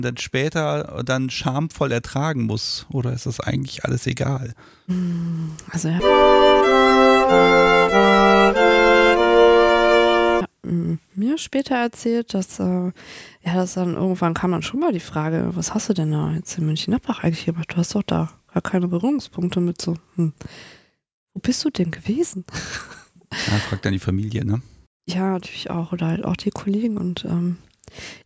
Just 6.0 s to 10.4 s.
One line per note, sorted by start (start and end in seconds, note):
6.00 6.63 B3
6.00 6.66 D4
6.00 7.28 G4
6.00 6.62 D5
6.62 7.28 C4
6.62 7.90 C4
6.62 7.25 E5
7.28 7.91 F3
7.28 7.90 A4
7.28 7.88 F5
7.88 8.52 G3
7.88 8.53 G4
7.88 8.52 A#4
7.88 8.51 E5
8.52 9.16 A3
8.52 10.41 F4
8.52 9.16 C5
8.52 9.16 F5
9.16 10.41 A#3
9.16 10.41 A#4
9.16 10.41 D5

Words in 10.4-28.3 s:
hat mm, mir später erzählt, dass äh, ja, dass dann irgendwann kam dann schon mal die Frage, was hast du denn da jetzt in München-Nappach eigentlich gemacht? Du hast doch da gar keine Berührungspunkte mit so. Hm. Wo bist du denn gewesen? Ja, fragt dann die Familie, ne? Ja, natürlich auch. Oder halt auch die Kollegen. Und ähm,